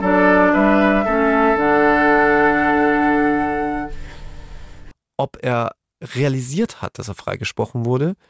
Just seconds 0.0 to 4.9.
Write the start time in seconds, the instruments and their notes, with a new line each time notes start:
0.00 bassoon F#3, clarinet D4, oboe A4, flute D5
0.53 bassoon G3, oboe B4, flute E5
1.05 bassoon A3, clarinet C#4, oboe A4
1.55 bassoon D3, clarinet D4, flute F#5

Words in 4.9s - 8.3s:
ob er realisiert hat, dass er freigesprochen wurde.